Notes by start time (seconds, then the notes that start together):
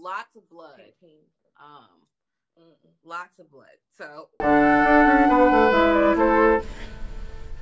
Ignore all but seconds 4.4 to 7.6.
4.40 D3 D4 A4 F#5
4.83 D4
5.06 C#4
5.28 B3 B4
5.50 A3
5.70 G#3 E4 E5
5.93 D5
6.15 A3 A4 C5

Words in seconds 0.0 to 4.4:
Lots of blood. Penis. Um, Mm-mm. lots of blood. So